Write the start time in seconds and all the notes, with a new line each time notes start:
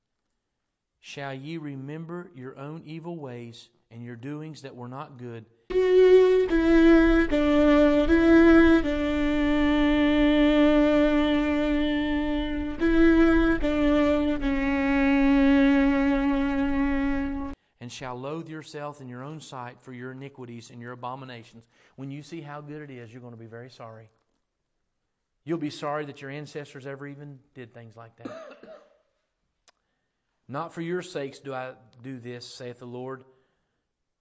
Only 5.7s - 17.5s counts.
5.70 F#4
6.49 E4
7.30 D4
8.08 E4
8.83 D4
12.80 E4
13.61 D4
14.40 C#4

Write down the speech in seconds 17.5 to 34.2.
and shall loathe yourself in your own sight for your iniquities and your abominations. When you see how good it is, you're going to be very sorry. You'll be sorry that your ancestors ever even did things like that. Not for your sakes do I do this, saith the Lord